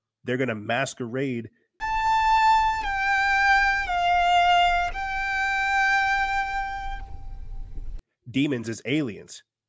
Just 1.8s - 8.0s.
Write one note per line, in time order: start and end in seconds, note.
1.80 2.83 A5
2.83 3.86 G5
3.86 4.90 F5
4.93 7.00 G5